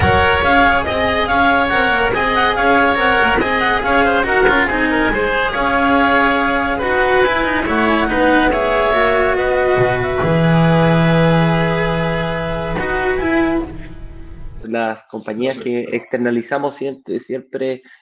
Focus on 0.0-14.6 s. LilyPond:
<<
  \new Staff \with { instrumentName = "clarinet" } { \time 4/4 \tempo 4 = 141 fis''4 f''4 dis''4 f''4 | fis''4 gis''8 fis''8 f''4 fis''4 | gis''8 fis''8 f''4 fis''4 gis''4~ | gis''4 f''2. |
fis''4 gis''4 fis''8 gis''16 fis''4~ fis''16 | e''2 dis''4. e''8~ | e''1~ | e''2 fis''4 gis''4 | }
  \new Staff \with { instrumentName = "oboe" } { \time 4/4 cis''2 dis''4 cis''4~ | cis''4 dis''4 cis''2 | dis''4 cis''8 c''8 ais'4 gis'8 ais'8 | c''4 cis''2. |
b'2 cis''4 b'4 | cis''2 b'2~ | b'1~ | b'1 | }
  \new Staff \with { instrumentName = "cello" } { \time 4/4 ais'4 gis'2. | ais'4 gis'2 ais'4 | gis'2 fis'8 f'8 dis'4 | gis'1 |
fis'4 e'8 dis'8 e'4 dis'4 | gis'4 fis'2. | gis'1~ | gis'2 fis'4 e'4 | }
  \new Staff \with { instrumentName = "double bass" } { \time 4/4 fis4 cis'4 c'4 cis'4 | c'8 ais8 c'4 cis'4 c'8 ais8 | c'4 cis'4 dis'8 cis'8 c'4 | gis4 cis'2. |
dis'4 e'4 a4 b4~ | b4 ais4 b4 b,4 | e1~ | e2 dis'4 e'4 | }
>>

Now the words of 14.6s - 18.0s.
las compañías que externalizamos siempre, siempre